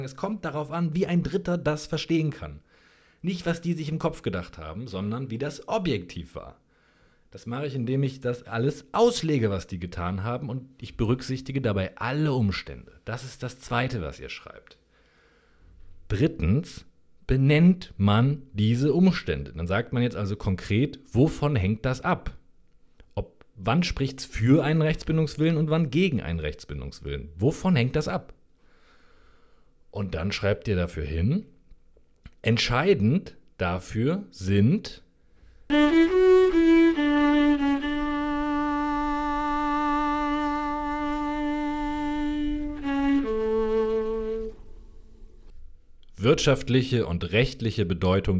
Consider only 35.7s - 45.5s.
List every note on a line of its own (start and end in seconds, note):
35.70 35.90 D4
35.90 36.08 E4
36.08 36.50 F#4
36.52 36.94 E4
36.95 37.58 D4
37.58 37.79 C#4
37.82 42.82 D4
42.82 43.23 C#4
43.23 44.49 A3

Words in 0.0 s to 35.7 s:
es kommt darauf an, wie ein Dritter das verstehen kann. Nicht, was die sich im Kopf gedacht haben, sondern wie das objektiv war. Das mache ich, indem ich das alles auslege, was die getan haben und ich berücksichtige dabei alle Umstände. Das ist das Zweite, was ihr schreibt. Drittens benennt man diese Umstände. Dann sagt man jetzt also konkret, wovon hängt das ab? Wann spricht es für einen Rechtsbindungswillen und wann gegen einen Rechtsbindungswillen? Wovon hängt das ab? Und dann schreibt ihr dafür hin, entscheidend dafür sind